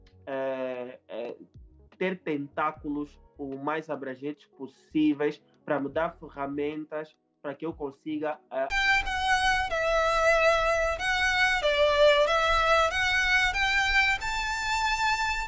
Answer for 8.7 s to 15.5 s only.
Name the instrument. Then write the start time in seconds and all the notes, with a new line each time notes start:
violin
8.70 G5
9.05 F#5
9.69 E5
10.98 F#5
11.62 D5
12.27 E5
12.90 F#5
13.53 G5
14.21 A5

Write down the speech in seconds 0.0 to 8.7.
é, é, ter tentáculos o mais abrangentes possíveis para me dar ferramentas para que eu consiga é,